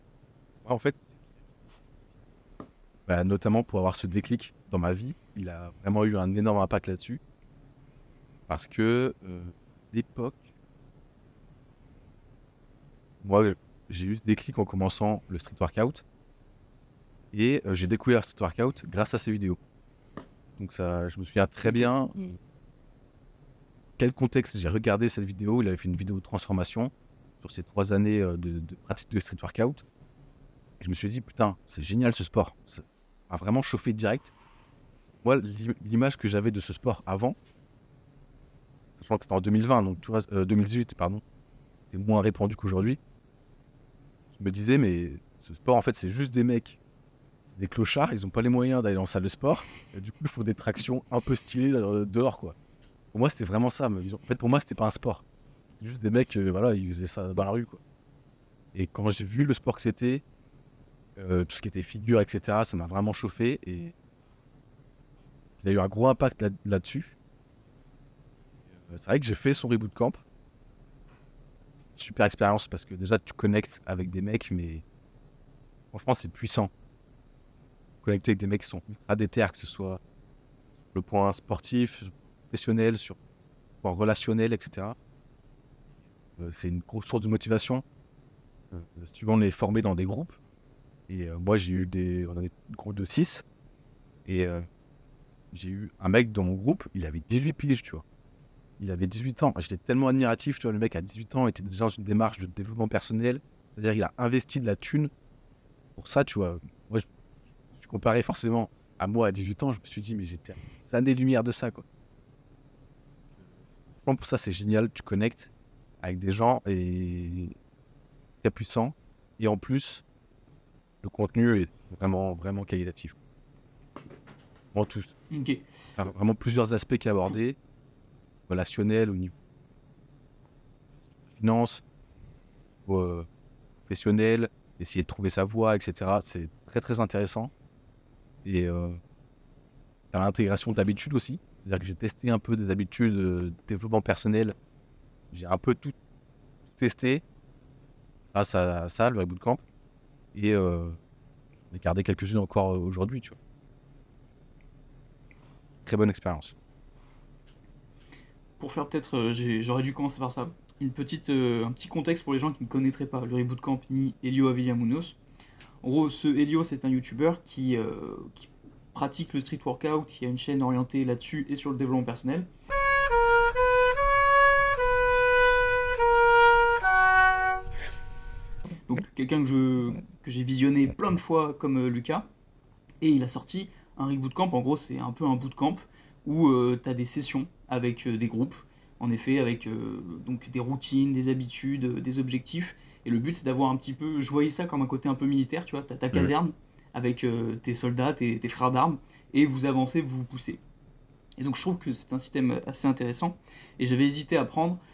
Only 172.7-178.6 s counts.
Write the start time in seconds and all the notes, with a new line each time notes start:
172.70 C#5
173.10 A#4
173.54 B4
173.95 C#5
174.77 B4
175.97 A#4
176.81 F#4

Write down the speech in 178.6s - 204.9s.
Donc quelqu'un que j'ai visionné plein de fois comme euh, Lucas. Et il a sorti un Reboot Camp. En gros, c'est un peu un bootcamp où tu as des sessions avec euh, des groupes. En effet, avec euh, donc des routines, des habitudes, euh, des objectifs. Et le but, c'est d'avoir un petit peu. Je voyais ça comme un côté un peu militaire, tu vois. T'as ta caserne avec euh, tes soldats, tes, tes frères d'armes, et vous avancez, vous vous poussez. Et donc, je trouve que c'est un système assez intéressant. Et j'avais hésité à prendre,